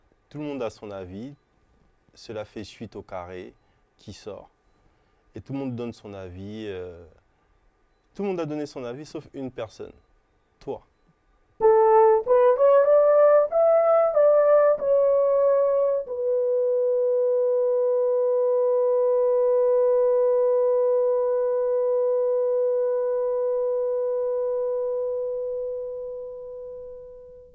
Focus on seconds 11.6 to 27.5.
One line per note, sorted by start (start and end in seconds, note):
11.60 12.24 A4
12.26 12.56 B4
12.56 12.84 C#5
12.84 13.48 D5
13.51 14.14 E5
14.14 14.78 D5
14.78 16.06 C#5
16.07 27.54 B4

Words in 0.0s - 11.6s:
Tout le monde a son avis. Cela fait suite au carré qui sort. Et tout le monde donne son avis. euh, tout le monde a donné son avis sauf une personne, toi.